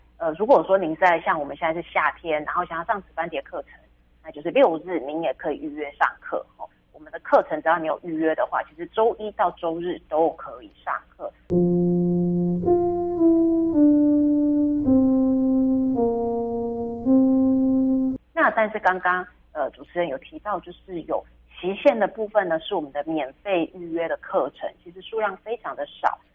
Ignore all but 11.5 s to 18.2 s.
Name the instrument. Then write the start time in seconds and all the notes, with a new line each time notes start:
tuba
11.50 F3
12.65 F4
13.17 E4
13.72 D4
14.85 C4
15.94 A#3
17.05 C4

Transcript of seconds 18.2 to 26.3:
那但是刚刚呃主持人有提到，就是有期限的部分呢，是我们的免费预约的课程，其实数量非常的少